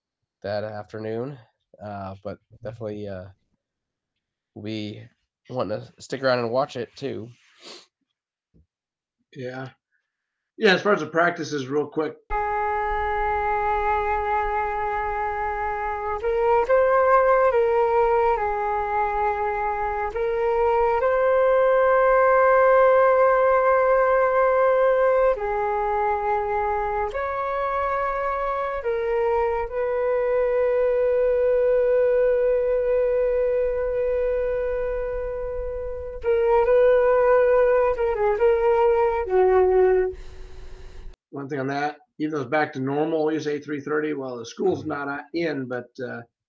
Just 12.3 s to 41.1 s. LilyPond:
\new Staff \with { instrumentName = "flute" } { \time 4/4 \tempo 4 = 69 gis'1~ | gis'8 ais'8 c''4 ais'4 gis'4~ | gis'4 ais'4 c''2~ | c''2. gis'4~ |
gis'4 cis''2 ais'4 | b'1~ | b'2.~ b'8 ais'8 | b'4. ais'16 gis'16 ais'4 fis'4 | }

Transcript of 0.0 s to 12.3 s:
that afternoon. Uh, but definitely, uh, we want to stick around and watch it too. Yeah, yeah, as far as the practices, real quick,